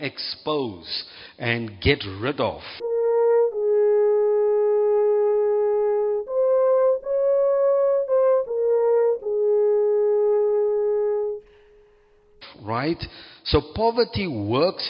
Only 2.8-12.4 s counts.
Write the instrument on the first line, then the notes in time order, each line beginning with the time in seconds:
horn
2.80 A#4
3.51 G#4
6.27 C5
7.02 C#5
8.07 C5
8.46 A#4
9.22 G#4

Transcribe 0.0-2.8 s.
expose and get rid of,